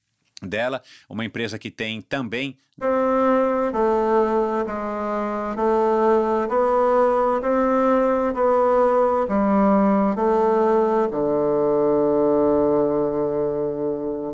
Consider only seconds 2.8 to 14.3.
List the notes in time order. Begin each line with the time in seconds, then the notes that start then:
2.80 C4
3.72 A3
4.66 G#3
5.56 A3
6.48 B3
7.42 C4
8.34 B3
9.28 G3
10.15 A3
11.11 D3